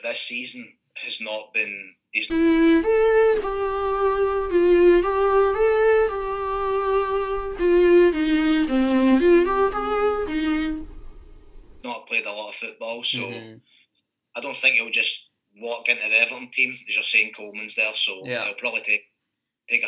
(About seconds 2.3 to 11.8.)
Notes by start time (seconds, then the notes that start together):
2.30 E4
2.83 A4
3.42 G4
4.50 F4
5.02 G4
5.54 A4
6.08 G4
7.59 F4
8.12 D#4
8.68 C4
9.20 F4
9.45 G4
9.72 G#4
10.27 D#4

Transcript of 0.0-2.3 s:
this season has not been. He's